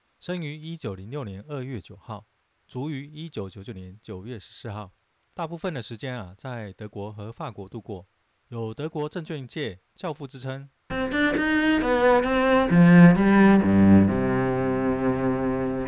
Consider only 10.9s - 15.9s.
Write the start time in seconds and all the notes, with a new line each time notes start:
10.90 C4
11.12 D4
11.36 D#4
11.81 B3
12.23 C4
12.70 F3
13.15 G3
13.62 G2
14.08 C3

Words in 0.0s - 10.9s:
生于一九零六年二月九号，卒于一九九九年九月十四号。大部分的时间啊，在德国和法国度过，有德国证券界教父之称。